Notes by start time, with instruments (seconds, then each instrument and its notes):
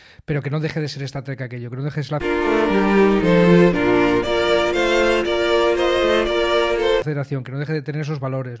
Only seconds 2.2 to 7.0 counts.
2.20 cello A#3, viola D4, violin F4 A#4
2.44 cello A3
2.69 cello G3, violin G4
2.96 viola D#4
3.21 cello F3, violin A4 C5
3.46 viola F4
3.71 cello A#2, viola D4, violin F4 A#4
4.23 cello A#3, viola F4, violin A#4 D5
4.72 cello A3, violin C5 F5
5.24 cello A#3, violin A#4 D5
5.75 violin C5 D#5
6.01 cello A3
6.25 cello A#3, violin A#4 D5
6.76 violin A4 C5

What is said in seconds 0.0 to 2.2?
pero que no deje de ser Star Trek aquello, que no deje de ser la